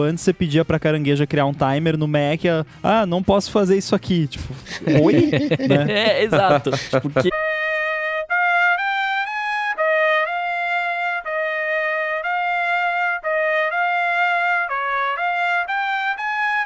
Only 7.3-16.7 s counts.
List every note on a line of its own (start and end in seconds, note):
7.30 8.27 D#5
8.29 8.77 F5
8.77 9.26 G5
9.26 9.75 G#5
9.77 10.26 D#5
10.26 11.24 F5
11.25 12.23 D#5
12.23 13.21 F5
13.23 13.71 D#5
13.71 14.68 F5
14.68 15.16 C#5
15.16 15.66 F5
15.67 16.16 G5
16.17 16.65 G#5